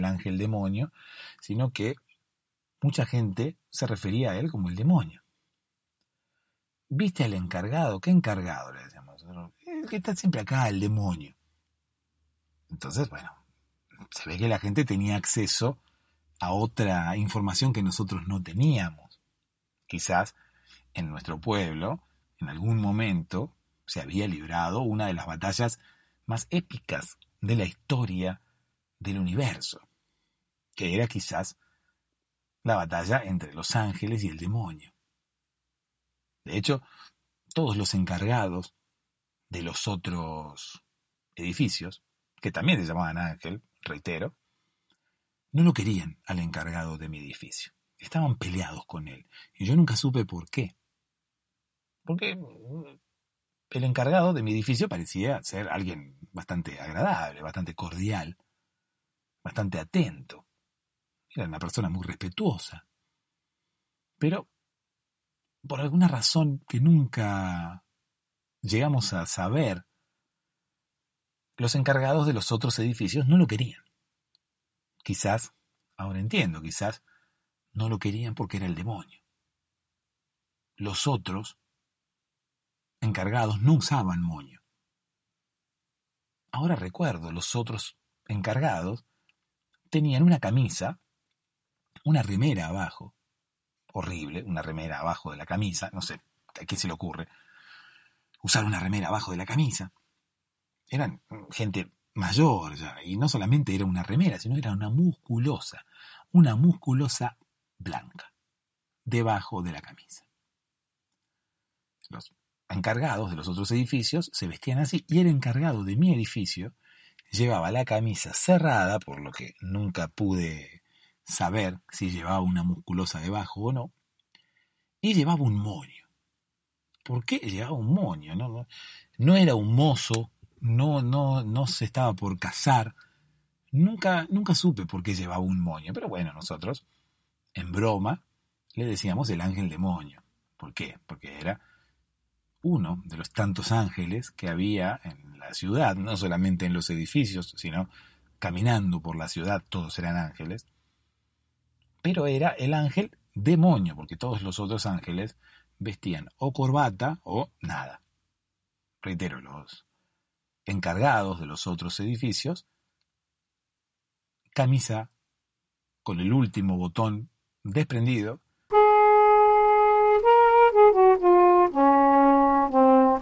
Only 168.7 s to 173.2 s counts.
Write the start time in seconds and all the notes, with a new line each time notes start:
168.71 G#4
170.22 A#4
170.71 G#4
170.91 F#4
171.19 F4
171.70 C#4
172.69 C4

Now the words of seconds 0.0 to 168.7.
ángel demonio, sino que mucha gente se refería a él como el demonio. ¿Viste al encargado? ¿Qué encargado? Le decíamos. El que está siempre acá, el demonio. Entonces, bueno, se ve que la gente tenía acceso a otra información que nosotros no teníamos. Quizás en nuestro pueblo, en algún momento, se había librado una de las batallas más épicas de la historia del universo, que era quizás la batalla entre los ángeles y el demonio. De hecho, todos los encargados de los otros edificios, que también se llamaban ángel, reitero, no lo querían al encargado de mi edificio. Estaban peleados con él. Y yo nunca supe por qué. Porque el encargado de mi edificio parecía ser alguien bastante agradable, bastante cordial, bastante atento. Era una persona muy respetuosa. Pero, por alguna razón que nunca llegamos a saber, los encargados de los otros edificios no lo querían. Quizás, ahora entiendo, quizás no lo querían porque era el demonio. Los otros encargados no usaban moño. Ahora recuerdo, los otros encargados tenían una camisa, una remera abajo, horrible, una remera abajo de la camisa, no sé, ¿a qué se le ocurre? Usar una remera abajo de la camisa. Eran gente mayor ya, y no solamente era una remera, sino era una musculosa, una musculosa blanca, debajo de la camisa. Los encargados de los otros edificios se vestían así y el encargado de mi edificio llevaba la camisa cerrada, por lo que nunca pude saber si llevaba una musculosa debajo o no, y llevaba un moño. ¿Por qué llevaba un moño? No, no, era un mozo, no, no, no se estaba por casar. Nunca, nunca supe por qué llevaba un moño, pero bueno, nosotros, en broma, le decíamos el ángel demonio. ¿Por qué? Porque era uno de los tantos ángeles que había en la ciudad, no solamente en los edificios, sino caminando por la ciudad, todos eran ángeles, pero era el ángel demonio, porque todos los otros ángeles vestían o corbata o nada. Reitero, los encargados de los otros edificios, camisa con el último botón desprendido